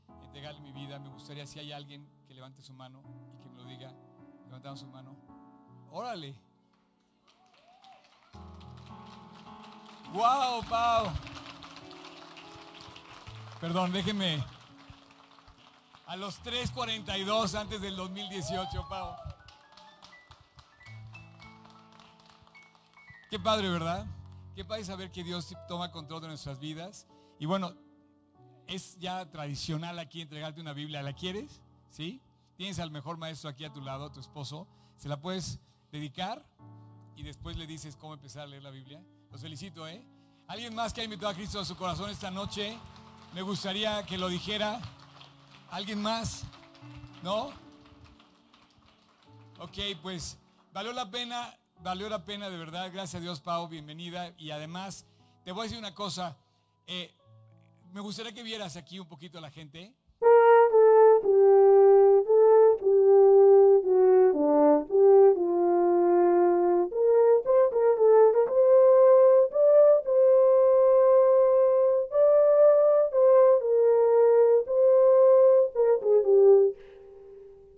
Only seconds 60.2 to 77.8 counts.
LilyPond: \new Staff \with { instrumentName = "horn" } { \time 4/4 \tempo 4 = 116 ais'4 a'4 g'2 | a'4 g'2 fis'4 | d'4 g'4 f'2~ | f'4 ais'4 c''8 ais'8 a'8. ais'16 |
c''2 d''4 c''4~ | c''2. d''4~ | d''4 c''4 ais'2 | c''2 ais'8 gis'8 g'4 | }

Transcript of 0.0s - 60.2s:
entregarle mi vida. Me gustaría si hay alguien que levante su mano y que me lo diga, levantando su mano. Órale. Wow, Pau. Perdón, déjeme. A los 3.42 antes del 2018, Pau. Qué padre, ¿verdad? Qué padre saber que Dios toma control de nuestras vidas. Y bueno, es ya tradicional aquí entregarte una Biblia. ¿La quieres? ¿Sí? Tienes al mejor maestro aquí a tu lado, tu esposo. Se la puedes dedicar y después le dices cómo empezar a leer la Biblia. Los felicito, ¿eh? ¿Alguien más que ha invitado a Cristo a su corazón esta noche? Me gustaría que lo dijera. ¿Alguien más? ¿No? Ok, pues valió la pena, valió la pena de verdad. Gracias a Dios, Pau, bienvenida. Y además, te voy a decir una cosa. Eh, me gustaría que vieras aquí un poquito a la gente,